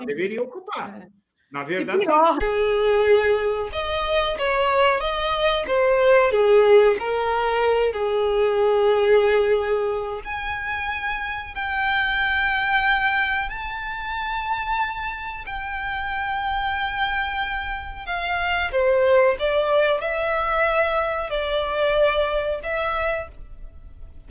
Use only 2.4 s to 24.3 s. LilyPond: \new Staff \with { instrumentName = "violin" } { \time 4/4 \tempo 4 = 92 gis'2 dis''4 cis''4 | dis''4 c''4 gis'4 ais'4~ | ais'8 gis'2.~ gis'8 | gis''2 g''2~ |
g''4 a''2. | g''1 | f''4 c''4 d''4 e''4~ | e''4 d''2 e''4 | }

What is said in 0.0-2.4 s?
deveria ocupar. É. Na verdade. E pior,